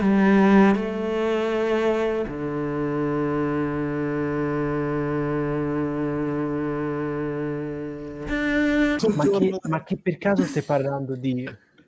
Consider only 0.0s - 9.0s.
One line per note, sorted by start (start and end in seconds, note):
0.00 0.75 G3
0.75 2.25 A3
2.27 8.27 D3
8.28 8.99 D4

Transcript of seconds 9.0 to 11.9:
Ma che, ma che per caso stai parlando di...